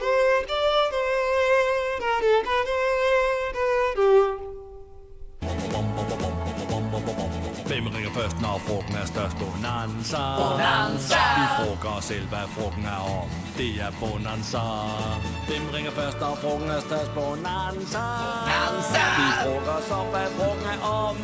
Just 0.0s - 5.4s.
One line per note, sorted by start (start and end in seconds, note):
0.00 0.44 C5
0.48 0.91 D5
0.91 1.99 C5
1.99 2.21 A#4
2.21 2.43 A4
2.45 2.65 B4
2.65 3.52 C5
3.53 3.95 B4
3.95 4.39 G4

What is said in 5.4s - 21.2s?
Hvem ringer først, når frugten er størst? Bonanza. Bonanza. Vi frugger os selv, hvad frugten er om. Det er Bonanza. Hvem ringer først, når frugten er størst? Bonanza. Bonanza. Vi frugger os om, hvad frugten er om.